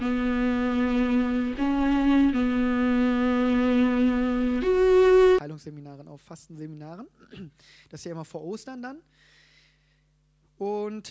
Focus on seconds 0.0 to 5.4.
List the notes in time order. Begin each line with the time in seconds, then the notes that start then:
0.00 B3
1.58 C#4
2.33 B3
4.62 F#4